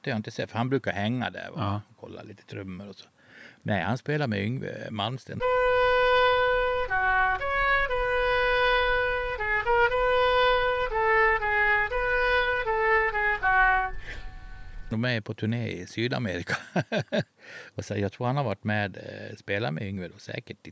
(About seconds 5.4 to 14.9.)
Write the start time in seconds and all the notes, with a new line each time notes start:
5.40 B4
6.88 F#4
7.40 C#5
7.88 B4
9.38 G#4
9.65 A#4
9.90 B4
10.90 A4
11.40 G#4
11.90 B4
12.65 A4
13.12 G#4
13.41 F#4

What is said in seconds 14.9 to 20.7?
De är på turné i Sydamerika. och så, jag tror han har varit med, eh, spelat med Yngve då, säkert i